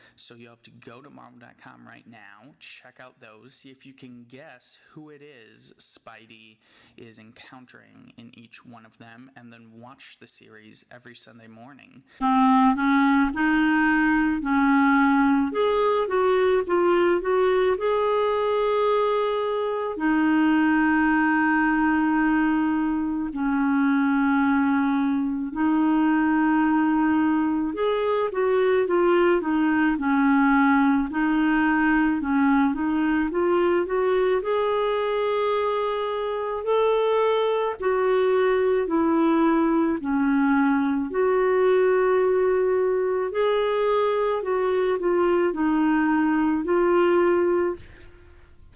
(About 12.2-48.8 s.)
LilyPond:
\new Staff \with { instrumentName = "clarinet" } { \time 4/4 \tempo 4 = 54 c'8 cis'8 dis'4 cis'4 gis'8 fis'8 | f'8 fis'8 gis'2 dis'4~ | dis'2 cis'2 | dis'2 gis'8 fis'8 f'8 dis'8 |
cis'4 dis'4 cis'8 dis'8 f'8 fis'8 | gis'2 a'4 fis'4 | e'4 cis'4 fis'2 | gis'4 fis'8 f'8 dis'4 f'4 | }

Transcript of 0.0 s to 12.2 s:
So you have to go to Marvel.com right now, check out those, see if you can guess who it is Spidey is encountering in each one of them, and then watch the series every Sunday morning